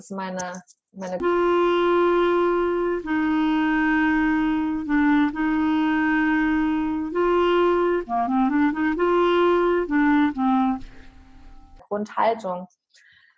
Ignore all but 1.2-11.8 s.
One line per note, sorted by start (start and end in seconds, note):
1.20 3.02 F4
3.03 4.85 D#4
4.85 5.31 D4
5.32 7.12 D#4
7.12 8.02 F4
8.06 8.27 A#3
8.27 8.49 C4
8.49 8.71 D4
8.72 8.94 D#4
8.95 9.86 F4
9.86 10.32 D4
10.32 10.78 C4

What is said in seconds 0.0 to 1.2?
ist meine, meine